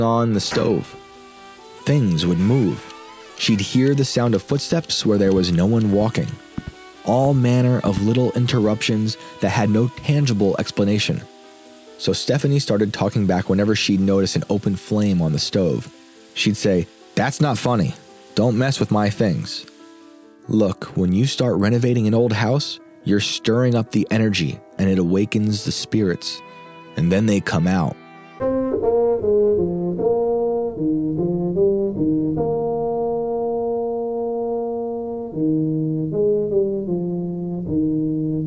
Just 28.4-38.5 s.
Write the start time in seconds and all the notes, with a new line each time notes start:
28.40 C4
28.82 A#3
29.21 G#3
29.57 F3
29.98 A#3
30.76 D#3
31.17 F3
31.54 G3
31.96 D#3
32.37 A#3
35.33 D#3
36.11 G#3
36.50 G3
36.87 F3
37.67 D#3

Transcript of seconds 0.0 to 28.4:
on the stove. Things would move. She'd hear the sound of footsteps where there was no one walking. All manner of little interruptions that had no tangible explanation. So Stephanie started talking back whenever she'd notice an open flame on the stove. She'd say, That's not funny. Don't mess with my things. Look, when you start renovating an old house, you're stirring up the energy and it awakens the spirits, and then they come out.